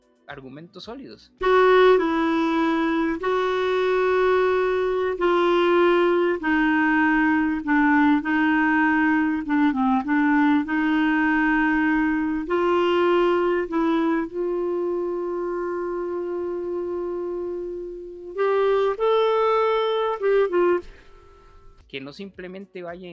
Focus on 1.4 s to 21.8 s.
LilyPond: \new Staff \with { instrumentName = "clarinet" } { \time 4/4 \tempo 4 = 99 fis'4 e'2 fis'4~ | fis'2~ fis'16 f'4.~ f'16~ | f'16 dis'2 d'4 dis'8.~ | dis'4~ dis'16 d'8 c'8 d'4 dis'8.~ |
dis'2~ dis'16 f'4.~ f'16~ | f'16 e'4 f'2~ f'8.~ | f'1 | g'4 a'2 g'8 f'8 | }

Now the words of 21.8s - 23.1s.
que no simplemente vayan